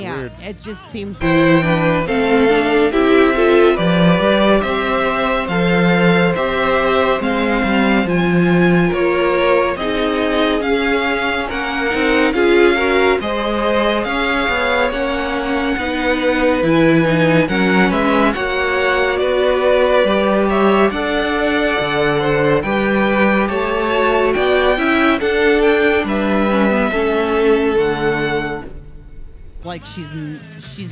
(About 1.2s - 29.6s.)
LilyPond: <<
  \new Staff \with { instrumentName = "violin" } { \time 4/4 \tempo 4 = 70 g''4 f''4 e''4 d''4 | e''4 f''4 e''4 f''4 | gis''4 cis''4 dis''4 f''4 | fis''4 f''4 dis''4 f''4 |
fis''2 gis''4 fis''8 e''8 | fis''4 d''4. e''8 fis''4~ | fis''4 g''4 a''4 g''4 | fis''8 g''8 e''2 fis''4 | }
  \new Staff \with { instrumentName = "violin" } { \time 4/4 c''8 b'8 a'4 g'8 a'8 b'4 | c''1~ | c''4 ais'4 gis'2 | ais'4 gis'8 ais'8 c''4 cis''4~ |
cis''4 b'2 ais'8 b'8 | cis''4 b'4. cis''8 d''4~ | d''8 c''8 b'4 cis''4 d''8 e''8 | a'4 b'4 a'2 | }
  \new Staff \with { instrumentName = "viola" } { \time 4/4 e'8 d'8 c'8 d'8 e'8 f'8 g'4~ | g'4 a'4 g'4 c'4 | f'2 dis'4 cis'4~ | cis'8 dis'8 f'8 fis'8 gis'2 |
cis'4 dis'4 e'8 dis'8 cis'4 | fis'2 g'4 a'4~ | a'4 g'4. fis'4 e'8 | d'4. cis'16 b16 cis'4 a4 | }
  \new Staff \with { instrumentName = "cello" } { \time 4/4 e4 a4 c'4 f8 g8 | c'4 f4 c'4 gis8 g8 | f4 ais4 c'4 cis'4 | ais8 c'8 cis'4 gis4 cis'8 b8 |
ais4 b4 e4 fis8 gis8 | ais4 b4 g4 d'4 | d4 g4 a4 b8 cis'8 | d'4 g4 a4 d4 | }
>>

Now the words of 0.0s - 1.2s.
yeah, weird. it just seems